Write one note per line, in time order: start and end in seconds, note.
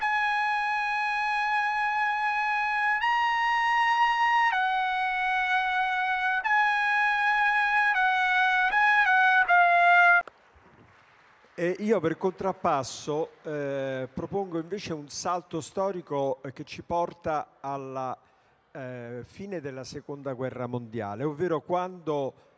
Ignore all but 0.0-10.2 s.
0.00 3.00 G#5
3.00 4.52 A#5
4.52 6.41 F#5
6.43 7.94 G#5
7.94 8.70 F#5
8.71 9.06 G#5
9.06 9.43 F#5
9.47 10.21 F5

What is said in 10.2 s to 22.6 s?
E io per contrappasso eh, propongo invece un salto storico che ci porta alla eh, fine della seconda guerra mondiale, ovvero quando